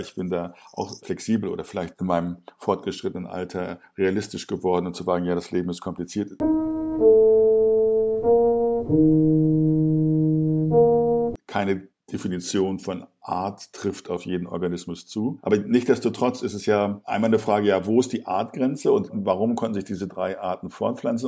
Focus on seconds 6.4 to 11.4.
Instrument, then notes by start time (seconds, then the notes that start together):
tuba
6.40 D#4
6.99 A3
8.22 A#3
8.88 D#3
10.70 A#3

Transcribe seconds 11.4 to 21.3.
Keine Definition von Art trifft auf jeden Organismus zu. Aber nichtdestotrotz ist es ja einmal eine Frage, ja, wo ist die Artgrenze und warum konnten sich diese drei Arten fortpflanzen?